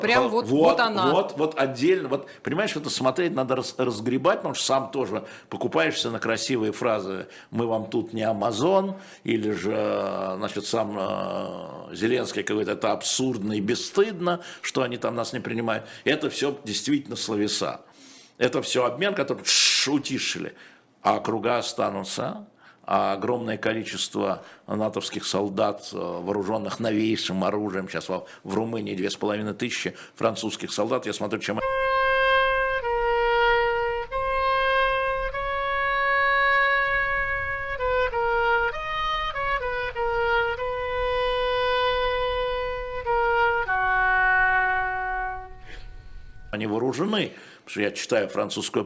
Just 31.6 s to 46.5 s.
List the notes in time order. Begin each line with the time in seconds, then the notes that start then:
31.60 C5
32.82 A#4
34.11 C5
35.32 C#5
37.78 B4
38.11 A#4
38.72 D#5
39.33 C#5
39.60 B4
39.95 A#4
40.57 B4
43.05 A#4
43.66 F#4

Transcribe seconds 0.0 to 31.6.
прям вот, вот, вот она. Вот, вот отдельно, вот, понимаешь, это смотреть надо разгребать, потому что сам тоже покупаешься на красивые фразы фразы «мы вам тут не Амазон» или же, значит, сам э, Зеленский говорит «это абсурдно и бесстыдно, что они там нас не принимают». Это все действительно словеса. Это все обмен, который утишили, а округа останутся, а огромное количество натовских солдат, э, вооруженных новейшим оружием, сейчас в Румынии две с половиной тысячи французских солдат, я смотрю, чем